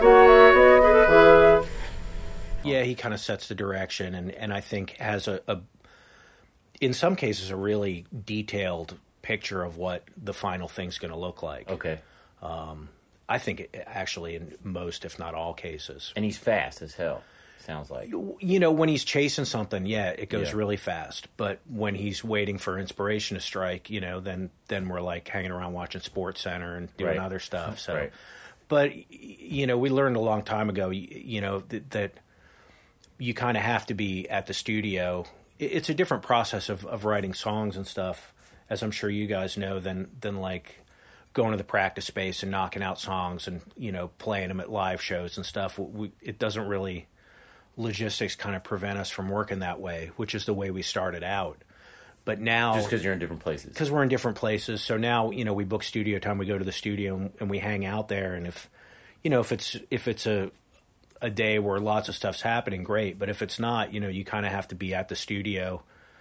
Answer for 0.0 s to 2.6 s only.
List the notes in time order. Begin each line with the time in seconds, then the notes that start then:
0.00 A#3 F#4 C#5 F#5
0.27 E5
0.52 B3 D#5
0.82 G#4 B4
0.92 A4
1.07 E3 G#4 E5